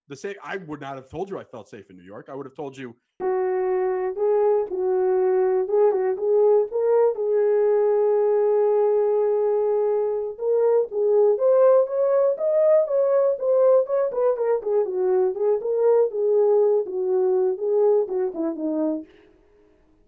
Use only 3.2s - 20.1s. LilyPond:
\new Staff \with { instrumentName = "horn" } { \time 4/4 \tempo 4 = 121 fis'2 gis'4 fis'4~ | fis'4 gis'8 fis'8 gis'4 ais'4 | gis'1~ | gis'2~ gis'8 ais'4 gis'8~ |
gis'8 c''4 cis''4 dis''4 cis''8~ | cis''8 c''4 cis''8 b'8 ais'8 gis'8 fis'8~ | fis'8 gis'8 ais'4 gis'4. fis'8~ | fis'4 gis'4 fis'8 e'8 dis'4 | }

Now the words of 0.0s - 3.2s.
The same I would not have told you I felt safe in New York. I would have told you